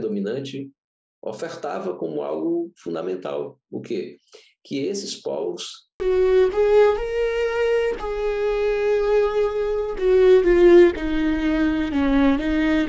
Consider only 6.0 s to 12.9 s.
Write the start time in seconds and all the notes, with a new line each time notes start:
6.00 F#4
6.52 G#4
6.97 A#4
7.99 G#4
9.97 F#4
10.43 F4
10.95 D#4
11.92 C#4
12.38 D#4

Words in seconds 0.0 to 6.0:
dominante, ofertava como algo fundamental. O quê? Que esses povos